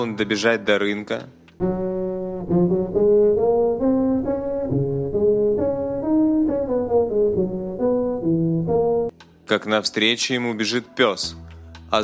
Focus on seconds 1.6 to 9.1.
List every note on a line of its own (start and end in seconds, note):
1.60 2.46 F#3
2.49 2.69 F3
2.69 2.91 F#3
2.94 3.36 G#3
3.36 3.79 A#3
3.79 4.23 C4
4.24 4.68 C#4
4.70 5.12 C#3
5.12 5.56 G#3
5.58 6.02 C#4
6.02 6.46 D#4
6.47 6.67 C#4
6.67 6.88 B3
6.88 7.09 A#3
7.09 7.31 G#3
7.35 7.78 F#3
7.78 8.22 B3
8.22 8.66 E3
8.67 9.09 A#3